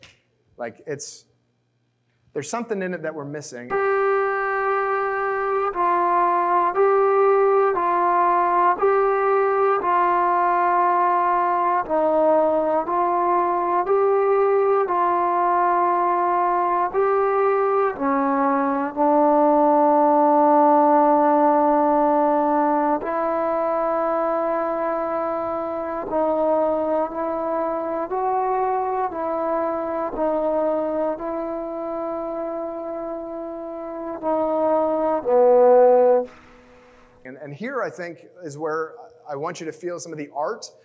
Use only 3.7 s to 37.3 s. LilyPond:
\new Staff \with { instrumentName = "trombone" } { \time 4/4 \tempo 4 = 59 g'2 f'4 g'4 | f'4 g'4 f'2 | dis'4 f'4 g'4 f'4~ | f'4 g'4 cis'4 d'4~ |
d'2. e'4~ | e'2 dis'4 e'4 | fis'4 e'4 dis'4 e'4~ | e'2 dis'4 b4 | }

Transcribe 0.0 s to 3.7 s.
Like, it's, there's something in it that we're missing.